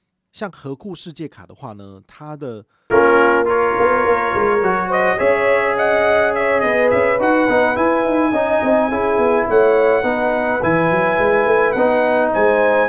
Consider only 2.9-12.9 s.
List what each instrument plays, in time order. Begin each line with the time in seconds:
2.90 tuba A#3, trombone C#4, horn F4, trumpet A#4
3.45 trombone F4, horn A#4, trumpet C#5
3.79 tuba B3
4.05 tuba A#3
4.34 tuba G#3
4.62 tuba F#3, trombone F#4
4.87 horn C5, trumpet D#5
5.17 tuba C#4, trombone G#4, horn C#5, trumpet E5
5.76 horn D#5, trumpet F#5
6.35 horn C#5, trumpet E5
6.60 tuba B3, horn B4, trumpet D#5
6.90 tuba C#4, trumpet E5
7.19 tuba D#4, trombone F#4, trumpet F#5
7.48 tuba B3, trombone D#4
7.75 trombone E4, tuba E4, trumpet G#5
8.04 tuba D#4
8.30 tuba C#4, trombone D#4, horn D#5
8.62 tuba C4
8.88 tuba C#4, trombone E4, horn G#4
9.18 tuba B3
9.48 tuba A3, horn C#5, trumpet F#5
10.02 tuba B3, trombone D#4, horn B4
10.62 tuba E3, trombone E4, trumpet G#5
10.90 tuba F#3
11.18 tuba G#3
11.45 tuba A3
11.71 tuba B3, trumpet F#5
11.77 trombone D#4
12.32 tuba G#3, horn C5, trumpet G#5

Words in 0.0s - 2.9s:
像合库世界卡的话呢，它的。